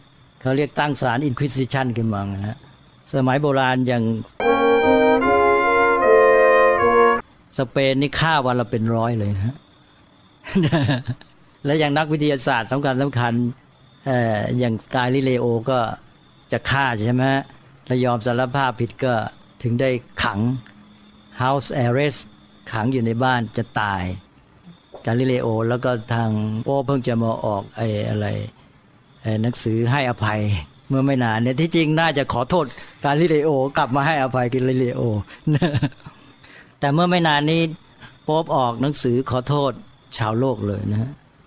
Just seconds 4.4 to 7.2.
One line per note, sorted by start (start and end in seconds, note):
4.40 4.81 A#3
4.40 4.81 C#4
4.40 5.23 A#4
4.40 5.19 G5
4.81 5.23 C4
4.81 5.20 D#4
5.20 6.03 C#4
5.20 7.17 F4
5.20 5.62 G#4
5.20 5.99 F5
5.63 5.99 A#4
5.99 6.80 A3
5.99 6.78 C5
5.99 6.78 D#5
6.78 7.20 A#3
6.78 7.18 A#4
6.78 7.17 C#5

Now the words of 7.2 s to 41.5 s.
สเปนนี่ฆ่าวันละเป็นร้อยเลยนะและอย่างนักวิทยาศาสตร์สำคัญสำคัญเอ่ออย่างกาลิเลโอก็จะฆ่าใช่ไหมแล้วยอมสารภาพผิดก็ถึงได้ขัง House Arrest ขังอยู่ในบ้านจะตายกาลิเลโอ แล้วก็ทางโป้เพิ่งจะมาออกไอ้อะไรไอ้หนังสือให้อภัยเมื่อไม่นานเนี่ยที่จริงน่าจะขอโทษกาลิเลโอ กลับมาให้อภัยกาลิเลโอแต่เมื่อไม่นานนี้โป๊บออกหนังสือขอโทษชาวโลกเลยนะ